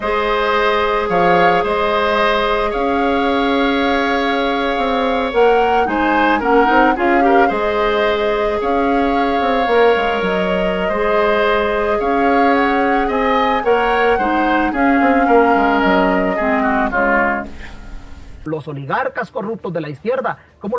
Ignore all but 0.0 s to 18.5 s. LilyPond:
<<
  \new Staff \with { instrumentName = "flute" } { \time 4/4 \tempo 4 = 110 dis''2 f''4 dis''4~ | dis''4 f''2.~ | f''4.~ f''16 fis''4 gis''4 fis''16~ | fis''8. f''4 dis''2 f''16~ |
f''2~ f''8. dis''4~ dis''16~ | dis''2 f''4 fis''4 | gis''4 fis''2 f''4~ | f''4 dis''2 cis''4 | }
  \new Staff \with { instrumentName = "oboe" } { \time 4/4 c''2 cis''4 c''4~ | c''4 cis''2.~ | cis''2~ cis''8. c''4 ais'16~ | ais'8. gis'8 ais'8 c''2 cis''16~ |
cis''1 | c''2 cis''2 | dis''4 cis''4 c''4 gis'4 | ais'2 gis'8 fis'8 f'4 | }
  \new Staff \with { instrumentName = "clarinet" } { \time 4/4 gis'1~ | gis'1~ | gis'4.~ gis'16 ais'4 dis'4 cis'16~ | cis'16 dis'8 f'8 g'8 gis'2~ gis'16~ |
gis'4.~ gis'16 ais'2~ ais'16 | gis'1~ | gis'4 ais'4 dis'4 cis'4~ | cis'2 c'4 gis4 | }
  \new Staff \with { instrumentName = "bassoon" } { \time 4/4 gis2 f4 gis4~ | gis4 cis'2.~ | cis'8. c'4 ais4 gis4 ais16~ | ais16 c'8 cis'4 gis2 cis'16~ |
cis'4~ cis'16 c'8 ais8 gis8 fis4~ fis16 | gis2 cis'2 | c'4 ais4 gis4 cis'8 c'8 | ais8 gis8 fis4 gis4 cis4 | }
>>